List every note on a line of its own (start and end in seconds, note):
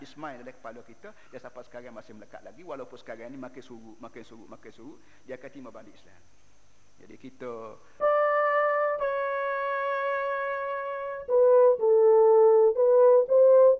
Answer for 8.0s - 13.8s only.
8.00 8.99 D5
8.99 11.26 C#5
11.28 11.78 B4
11.79 12.75 A4
12.75 13.26 B4
13.28 13.78 C5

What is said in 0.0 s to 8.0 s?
disemai dalam kepala kita. Dia sampai sekarang masih melekat lagi walaupun sekarang ni makin surut makin surut makin surut dia akan timba balik Islam. Jadi kita